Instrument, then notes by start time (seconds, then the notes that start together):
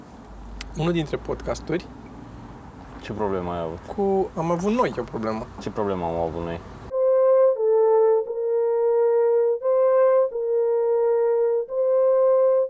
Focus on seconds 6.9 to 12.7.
horn
6.90 C5
7.56 A4
8.26 A#4
9.61 C5
10.31 A#4
11.68 C5